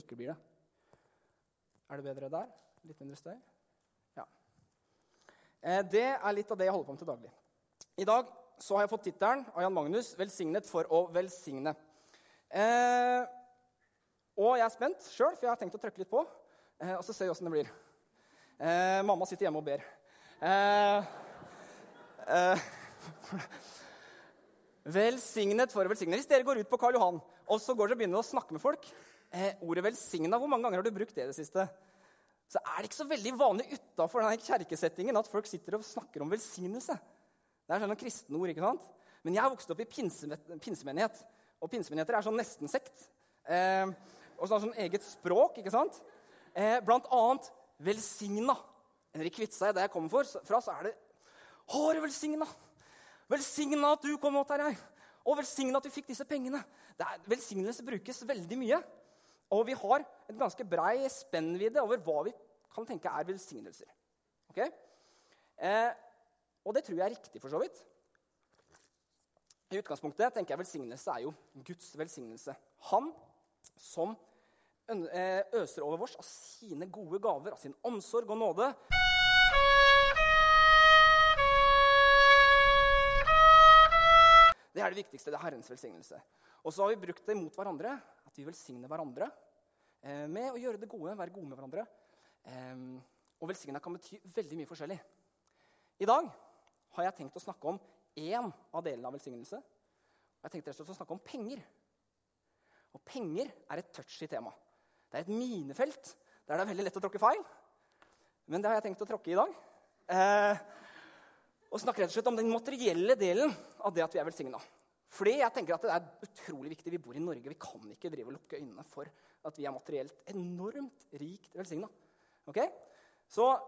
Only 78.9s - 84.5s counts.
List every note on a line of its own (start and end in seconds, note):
78.91 79.52 F#5
79.52 80.14 C#5
80.15 81.37 D#5
81.37 83.24 C#5
83.26 83.88 D#5
83.91 84.52 E5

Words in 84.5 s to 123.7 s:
Det er det viktigste. Det er Herrens velsignelse. Og så har vi brukt det mot hverandre, vi velsigner hverandre eh, med å gjøre det gode, være gode med hverandre. Eh, og velsigna kan bety veldig mye forskjellig. I dag har jeg tenkt å snakke om én av delene av velsignelse. Og jeg tenkte rett og slett å snakke om penger. Og penger er et touchy tema. Det er et minefelt der det er veldig lett å tråkke feil. Men det har jeg tenkt å tråkke i dag. Eh, og snakke rett og slett om den materielle delen av det at vi er velsigna. Fordi jeg tenker at det er utrolig viktig. Vi bor i Norge. Vi kan ikke drive og lukke øynene for at vi er materielt enormt rikt velsigna. Okay? Så